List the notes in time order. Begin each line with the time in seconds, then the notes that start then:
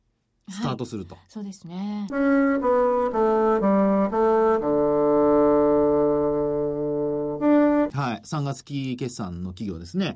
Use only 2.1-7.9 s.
2.10 C#4
2.61 B3
3.12 A3
3.60 G3
4.10 A3
4.60 D3
7.39 D4